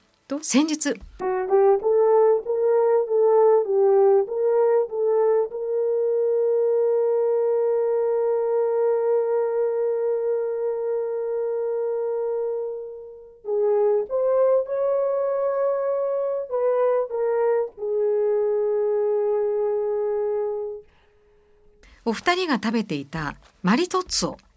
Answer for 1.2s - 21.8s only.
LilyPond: \new Staff \with { instrumentName = "horn" } { \time 4/4 \tempo 4 = 98 fis'8 g'8 a'4 ais'4 a'4 | g'4 ais'4 a'4 ais'4~ | ais'1~ | ais'1~ |
ais'1 | gis'4 c''4 cis''2~ | cis''4 b'4 ais'4 gis'4~ | gis'1 | }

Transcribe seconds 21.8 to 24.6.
お二人が食べていたマリトッツォ